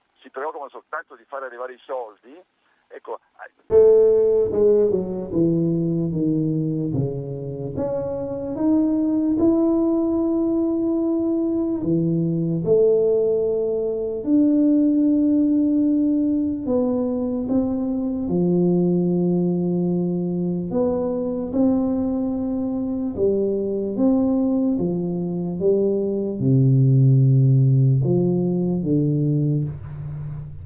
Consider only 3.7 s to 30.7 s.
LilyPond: \new Staff \with { instrumentName = "tuba" } { \time 4/4 \tempo 4 = 74 a4 gis8 fis8 e4 dis4 | cis4 cis'4 dis'4 e'4~ | e'2 e4 a4~ | a4 d'2. |
b4 c'4 f2~ | f4 b4 c'2 | g4 c'4 f4 g4 | c2 f4 d4 | }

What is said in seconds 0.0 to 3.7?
si preoccupano soltanto di fare arrivare i soldi, ecco,